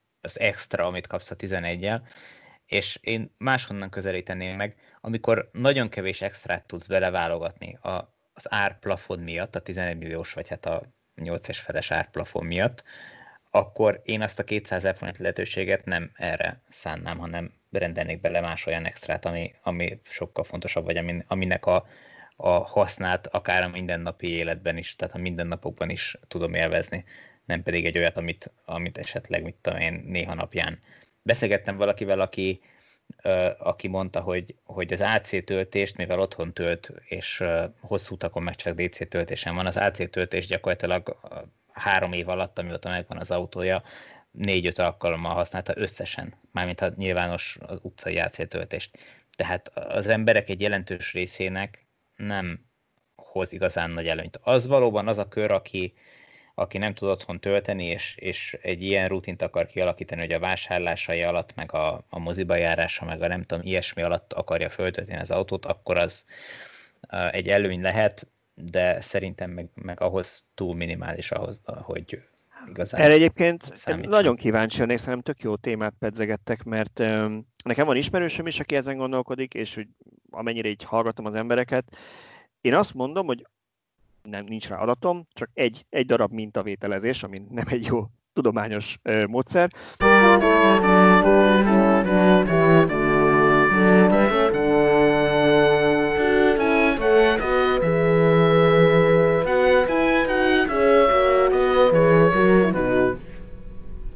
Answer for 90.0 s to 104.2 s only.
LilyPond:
<<
  \new Staff \with { instrumentName = "oboe" } { \time 4/4 \tempo 4 = 146 d''4 cis''4 d''4 b'4 | a'4 b'4 cis''4 d''4~ | d''2 e''4 fis''4~ | fis''1 |
gis''4 fis''4 dis''4 e''4~ | e''2. fis''4 | gis''4 fis''4 e''2 | dis''4 cis''2 b'4 | }
  \new Staff \with { instrumentName = "horn" } { \time 4/4 ais'4 a'2 g'8 fis'8 | e'4 fis'4 g'4 fis'4~ | fis'4 a'4 b'8 a'4.~ | a'1~ |
a'4 cis''4 b'2~ | b'1~ | b'2 cis''2 | b'2 ais'4 fis'4 | }
  \new Staff \with { instrumentName = "horn" } { \time 4/4 g'8 f'8 e'4 d'2 | cis'4 d'4 e'4 a4~ | a4 d'4. cis'8 d'4~ | d'2. fis'4 |
e'4 a'4 fis'4 gis'4~ | gis'2. fis'4 | e'4 fis'4 gis'4 fis'4~ | fis'4 gis'4 fis'8. e'16 dis'4 | }
  \new Staff \with { instrumentName = "cello" } { \time 4/4 g4 a8 g8 fis4 g4~ | g4 fis4 e4 d4~ | d4 fis4 g8 a8 d4~ | d2. d'4 |
cis'4 a4 b4 e4~ | e2. b4 | e'4 dis'4 cis'4 ais4 | b4 e4 fis4 b,4 | }
>>